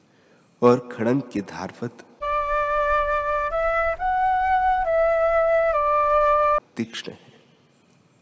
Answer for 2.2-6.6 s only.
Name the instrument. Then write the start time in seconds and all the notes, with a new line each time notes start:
flute
2.20 D5
3.50 E5
3.98 F#5
4.85 E5
5.73 D5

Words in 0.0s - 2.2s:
और खड़ंग की धारवत